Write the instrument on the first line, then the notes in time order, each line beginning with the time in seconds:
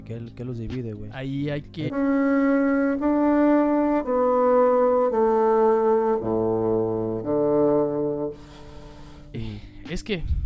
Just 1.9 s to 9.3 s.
bassoon
1.90 C#4
3.00 D4
4.04 B3
5.10 A3
6.20 A2
7.23 D3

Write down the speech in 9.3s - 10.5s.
El- Es que